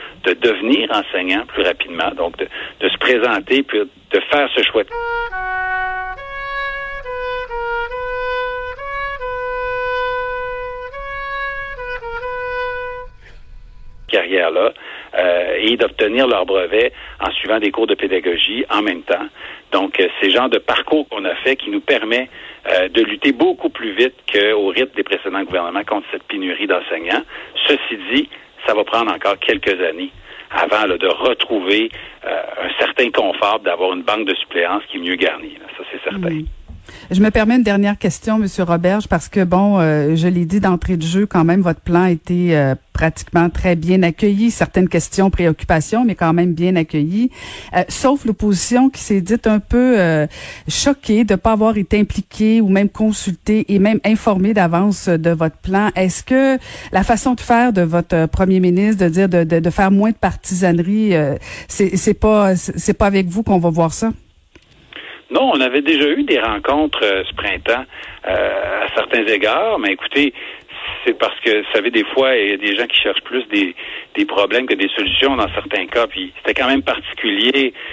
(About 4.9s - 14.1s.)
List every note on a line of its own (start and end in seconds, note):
4.90 5.30 A#4
5.30 6.16 F#4
6.16 7.03 C#5
7.04 7.47 B4
7.49 7.89 A#4
7.89 8.76 B4
8.77 9.19 C#5
9.19 10.92 B4
10.92 11.77 C#5
11.77 11.98 B4
12.01 12.20 A#4
12.20 13.07 B4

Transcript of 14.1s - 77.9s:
carrière-là euh, et d'obtenir leur brevet en suivant des cours de pédagogie en même temps. Donc, euh, c'est le genre de parcours qu'on a fait qui nous permet euh, de lutter beaucoup plus vite qu'au rythme des précédents gouvernements contre cette pénurie d'enseignants. Ceci dit, ça va prendre encore quelques années avant de retrouver un certain confort d'avoir une banque de suppléance qui est mieux garnie. Ça, c'est certain. Je me permets une dernière question, Monsieur Roberge, parce que bon, euh, je l'ai dit d'entrée de jeu, quand même, votre plan a été euh, pratiquement très bien accueilli. Certaines questions, préoccupations, mais quand même bien accueilli. Euh, sauf l'opposition qui s'est dite un peu choquée de ne pas avoir été impliquée ou même consultée et même informée d'avance de votre plan. Est-ce que la façon de faire de votre premier ministre, de dire de, de, de faire moins de partisanerie, c'est pas c'est pas avec vous qu'on va voir ça? Non, on avait déjà eu des rencontres euh, ce printemps euh, à certains égards, mais écoutez, c'est parce que, vous savez, des fois, il y a des gens qui cherchent plus des, des problèmes que des solutions dans certains cas. Puis c'était quand même particulier